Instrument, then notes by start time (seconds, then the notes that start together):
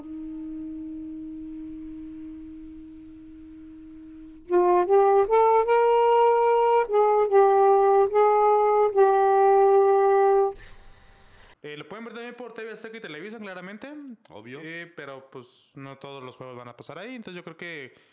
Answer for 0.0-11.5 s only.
saxophone
0.00 D#4
4.46 F4
4.85 G4
5.27 A4
5.64 A#4
6.88 G#4
7.27 G4
8.09 G#4
8.92 G4